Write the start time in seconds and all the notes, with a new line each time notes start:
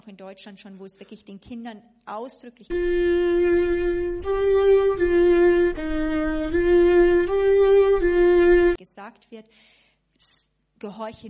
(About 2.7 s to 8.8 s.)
2.70 F4
4.23 G4
4.97 F4
5.76 D#4
6.51 F4
7.27 G4
8.01 F4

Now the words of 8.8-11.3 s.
gesagt wird, gehorche